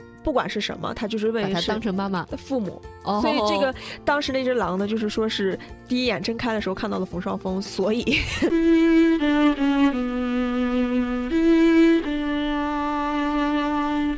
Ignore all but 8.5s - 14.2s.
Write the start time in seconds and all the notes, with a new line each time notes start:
8.50 E4
9.19 D4
9.57 C#4
9.92 B3
11.30 E4
12.05 D4